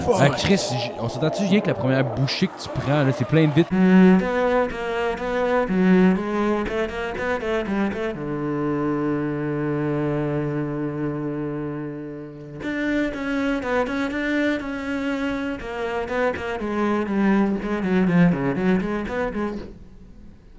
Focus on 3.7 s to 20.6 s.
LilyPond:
\new Staff \with { instrumentName = "cello" } { \time 4/4 \tempo 4 = 121 fis4 b4 ais4 b4 | fis4 gis4 a8 ais8 b8 a8 | g8 a8 d2.~ | d1~ |
d2 d'4 cis'4 | b8 cis'8 d'4 cis'2 | ais4 b8 ais8 gis4 g4 | gis8 fis8 f8 cis8 fis8 gis8 b8 gis8 | }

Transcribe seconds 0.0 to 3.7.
Fuck. Ah, Chris, on s'entend-tu bien que la première bouchée que tu prends, là, c'est plein de vitres